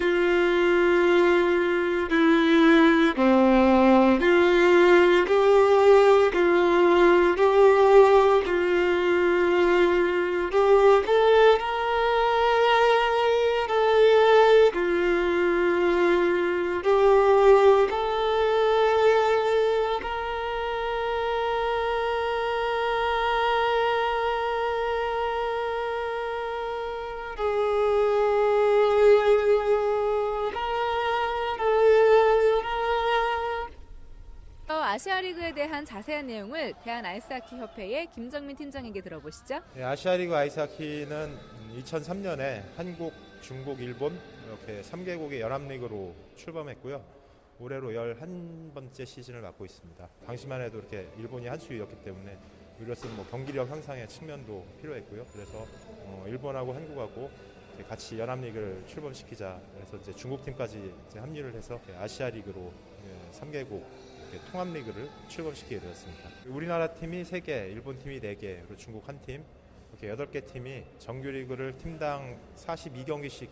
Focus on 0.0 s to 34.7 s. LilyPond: \new Staff \with { instrumentName = "violin" } { \time 4/4 \tempo 4 = 57 f'2 e'4 c'4 | f'4 g'4 f'4 g'4 | f'2 g'8 a'8 ais'4~ | ais'4 a'4 f'2 |
g'4 a'2 ais'4~ | ais'1~ | ais'2 gis'2~ | gis'4 ais'4 a'4 ais'4 | }